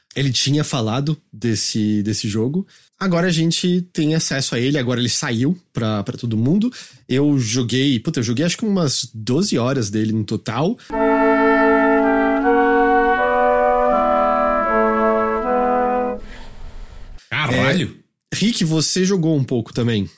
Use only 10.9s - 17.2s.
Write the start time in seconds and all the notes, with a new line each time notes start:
10.90 A3 C#4 A4 E5
12.02 G4
12.40 A#3 F#4 F#5
13.13 B3 D5
13.89 G#3 E4
14.64 A3 C#5
15.40 G#3 B3 B4